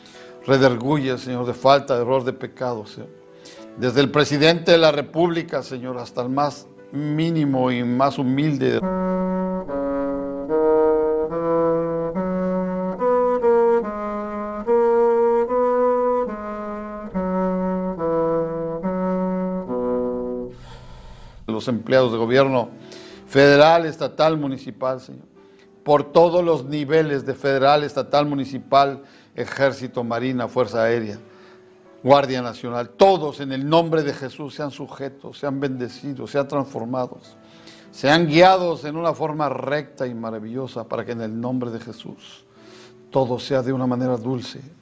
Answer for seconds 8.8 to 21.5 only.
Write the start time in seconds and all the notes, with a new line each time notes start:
8.80 F#3
9.66 C#3
10.47 D#3
11.28 E3
12.13 F#3
12.97 B3
13.40 A#3
13.81 G#3
14.65 A#3
15.46 B3
16.26 G#3
17.13 F#3
17.96 E3
18.82 F#3
19.65 B2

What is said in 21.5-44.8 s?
los empleados de gobierno federal, estatal, municipal, Señor. Por todos los niveles de federal, estatal, municipal, ejército, marina, fuerza aérea, guardia nacional, todos en el nombre de Jesús sean sujetos, sean bendecidos, sean transformados, sean guiados en una forma recta y maravillosa para que en el nombre de Jesús todo sea de una manera dulce,